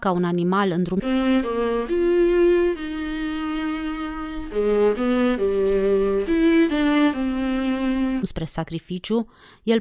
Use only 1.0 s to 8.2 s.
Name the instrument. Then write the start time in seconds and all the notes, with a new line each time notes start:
viola
1.02 C4
1.43 A#3
1.89 F4
2.75 D#4
4.51 G#3
4.96 B3
5.38 G3
6.27 E4
6.70 D4
7.13 C4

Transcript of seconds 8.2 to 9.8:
spre sacrificiu, el